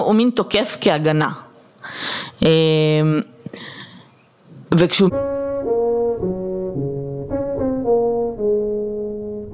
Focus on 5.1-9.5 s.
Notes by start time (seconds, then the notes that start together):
5.10 C#4
5.65 A#3
6.20 F#3
6.74 C#3
7.30 C#4
7.58 C4
7.84 A#3
8.37 G#3